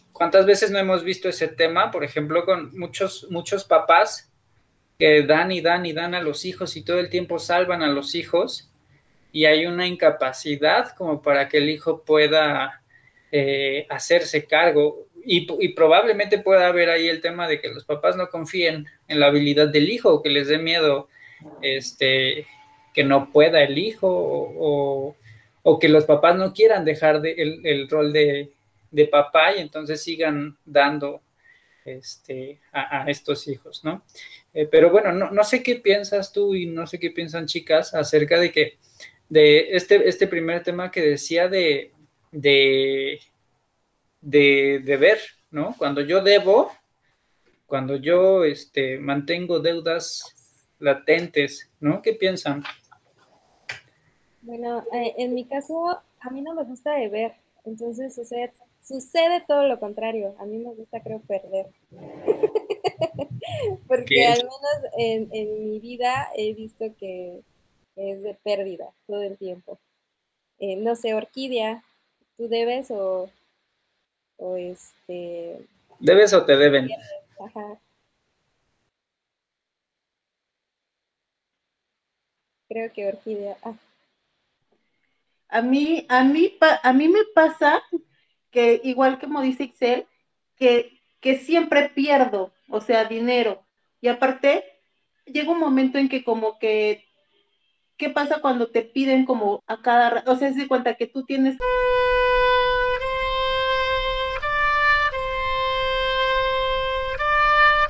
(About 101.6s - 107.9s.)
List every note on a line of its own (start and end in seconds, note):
101.60 102.99 B4
102.99 104.39 C5
104.42 105.11 D5
105.11 107.18 C5
107.18 107.88 D5